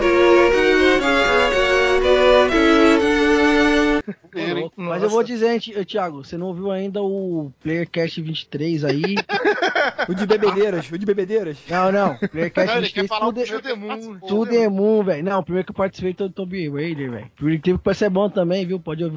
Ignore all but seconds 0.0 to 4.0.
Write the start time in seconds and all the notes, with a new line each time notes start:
0.00 A#3 F4 A#4 C#5
0.50 D#4 F#4 F#5
0.79 C5
0.98 C#4 G#4 C#5 F5
1.26 B3
1.50 A#3 F#4 F#5
2.01 B3 B4 D5
2.48 C#4 E4 A4 E5
2.99 D4 F#5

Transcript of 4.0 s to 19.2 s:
Mas eu vou dizer, Thiago, você não ouviu ainda o Playercast 23 aí? O de bebedeiras, o de bebedeiras. não, não. Playercast Não, ele quer 23 falar o tudo, é- primeiro que ele Moon, participou, tudo né? é Moon, velho. Não, o primeiro que eu participei foi do Tomb Raider, velho. Por incrível que pareça é bom também, viu? Pode ouvir.